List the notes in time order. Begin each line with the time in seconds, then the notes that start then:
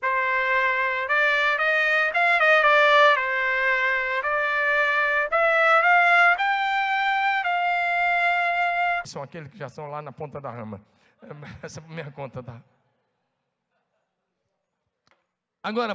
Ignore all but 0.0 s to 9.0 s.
0.02 C5
1.08 D5
1.58 D#5
2.14 F5
2.40 D#5
2.63 D5
3.16 C5
4.22 D5
5.31 E5
5.82 F5
6.38 G5
7.44 F5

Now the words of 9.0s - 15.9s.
são aqueles que já estão lá na ponta da rama. Essa é a minha conta, tá? Agora,